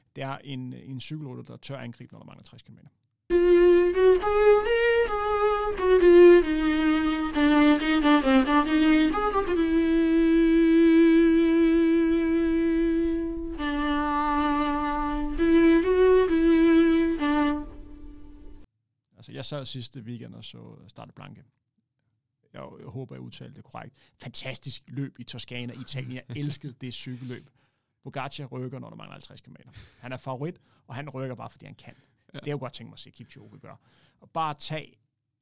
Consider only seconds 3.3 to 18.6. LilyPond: \new Staff \with { instrumentName = "viola" } { \time 4/4 \tempo 4 = 134 f'4. fis'8 gis'4 ais'4 | gis'4. fis'8 f'4 dis'4~ | dis'4 d'4 dis'8 d'8 c'8 d'8 | dis'4 gis'8 g'16 f'16 e'2~ |
e'1~ | e'2. d'4~ | d'2. e'4 | fis'4 e'2 d'4 | }